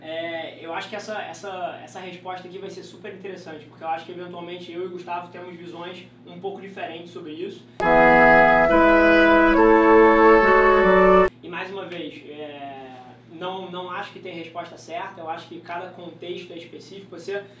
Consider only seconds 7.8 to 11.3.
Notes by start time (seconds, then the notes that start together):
7.80 E3 B3 G#4 E5
8.68 G#3 E4 B4
9.52 A3 A4 C#5
10.42 G#3 F#4
10.82 F#3 D5